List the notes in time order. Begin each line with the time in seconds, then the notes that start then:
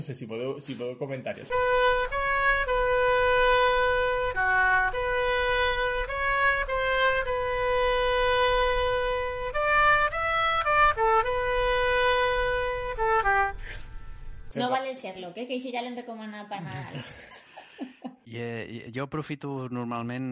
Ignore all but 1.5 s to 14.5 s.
1.50 B4
2.11 C#5
2.66 B4
4.34 F#4
4.93 B4
6.07 C#5
6.68 C5
7.25 B4
9.53 D5
10.11 E5
10.64 D5
10.96 A4
11.24 B4
12.97 A4
13.23 G4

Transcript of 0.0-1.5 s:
sé si podeu, si podeu comentar-ho.